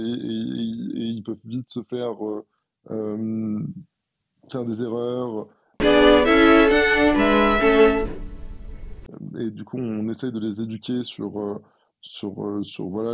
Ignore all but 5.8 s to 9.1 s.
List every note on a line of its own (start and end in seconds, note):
5.80 6.27 B3
5.80 6.24 D4
5.80 6.25 G#4
5.80 6.25 D5
6.25 6.70 C#4
6.25 6.69 E4
6.25 7.13 A4
6.25 6.69 E5
6.69 7.57 D4
6.69 7.14 D4
6.69 7.14 F#5
7.14 7.60 G#3
7.14 7.58 B4
7.14 8.06 E5
7.59 8.05 A3
7.59 8.03 C#4
7.59 8.05 A4